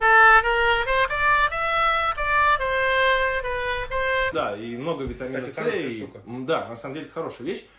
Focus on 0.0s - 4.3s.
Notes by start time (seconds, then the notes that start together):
0.00 A4
0.43 A#4
0.86 C5
1.09 D5
1.50 E5
2.16 D5
2.59 C5
3.43 B4
3.90 C5